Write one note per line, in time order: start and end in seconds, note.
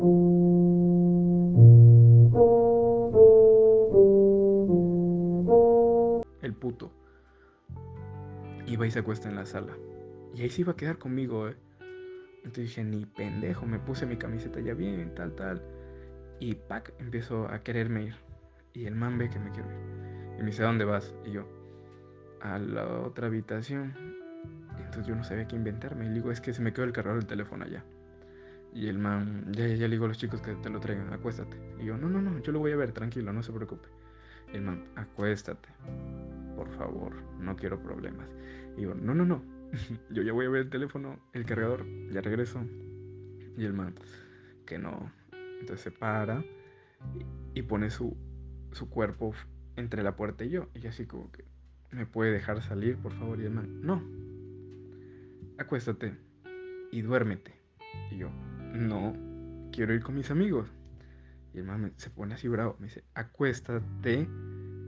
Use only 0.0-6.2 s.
0.00 1.55 F3
1.55 2.33 A#2
2.34 3.12 A#3
3.12 3.90 A3
3.92 4.68 G3
4.68 5.46 F3
5.48 6.23 A#3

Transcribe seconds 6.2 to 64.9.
el puto. Iba y se acuesta en la sala. Y ahí se iba a quedar conmigo, eh. Entonces dije, ni pendejo, me puse mi camiseta ya bien, tal, tal. Y pack, empiezo a quererme ir. Y el man ve que me quiero ir. Y me dice, ¿a dónde vas? Y yo, a la otra habitación. Entonces yo no sabía qué inventarme. Y le digo, es que se me quedó el cargador del teléfono allá. Y el man, ya, ya, le digo a los chicos que te lo traigan, acuéstate. Y yo, no, no, no, yo lo voy a ver, tranquilo, no se preocupe. Y el man, acuéstate, por favor, no quiero problemas. Y yo, no, no, no, yo ya voy a ver el teléfono, el cargador, ya regreso. Y el man, que no. Entonces se para y, pone su, su cuerpo entre la puerta y yo. Y así como que, ¿me puede dejar salir, por favor? Y el man, no. Acuéstate y duérmete. Y yo, no, quiero ir con mis amigos. Y el man se pone así bravo, me dice, acuéstate